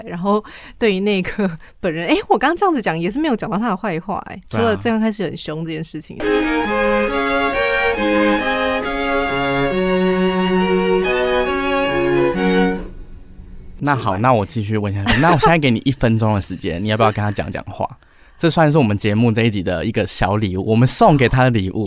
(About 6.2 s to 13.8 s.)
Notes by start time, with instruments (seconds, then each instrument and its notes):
6.20 cello C4, viola D#4, violin G#4 G#5
6.43 cello A#3, violin A#4
6.64 cello G#3, viola G#4, violin C5
7.07 cello C#4, violin C#5 F5
7.53 cello A#3, viola A#4, violin G5
7.93 cello G#3, viola D#4, violin C5 G#5
8.38 cello C4, viola G#4, violin D#5
8.83 cello C#4, violin C#5 F5
9.30 cello C#3
9.70 cello F#3, viola F#4
9.76 violin A#5
10.59 violin A#4
11.03 cello B3, violin D#5 G#5
11.13 violin A5
11.25 violin G#5
11.45 cello C#4, violin C#5
11.87 cello C#3, viola F4
12.14 violin B4
12.33 cello F#3, viola C#4, violin A#4 F#5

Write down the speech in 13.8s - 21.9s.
那好，那我继续问下去。那我现在给你一分钟的时间，你要不要跟他讲讲话？这算是我们节目这一集的一个小礼物，我们送给他的礼物。